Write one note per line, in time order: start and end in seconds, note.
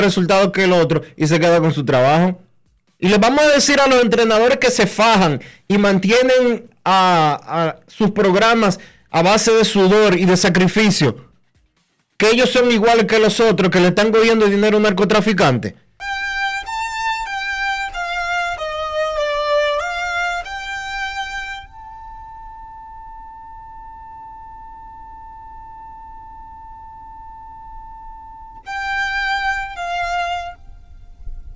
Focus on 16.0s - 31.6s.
16.00 16.63 G5
16.66 17.26 A5
17.26 17.89 G5
17.94 18.57 F5
18.58 19.17 D#5
19.17 19.80 D5
19.80 20.43 F5
20.44 21.66 G5
21.66 28.61 A5
28.65 29.75 G5
29.75 30.54 F5